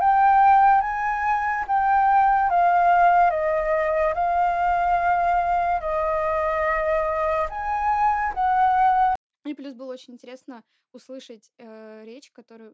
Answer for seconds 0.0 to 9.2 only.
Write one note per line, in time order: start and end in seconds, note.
0.00 0.81 G5
0.81 1.64 G#5
1.67 2.49 G5
2.49 3.30 F5
3.30 4.13 D#5
4.14 5.80 F5
5.80 7.47 D#5
7.49 8.33 G#5
8.34 9.16 F#5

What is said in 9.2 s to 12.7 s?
И плюс было очень интересно услышать э, речь, которую...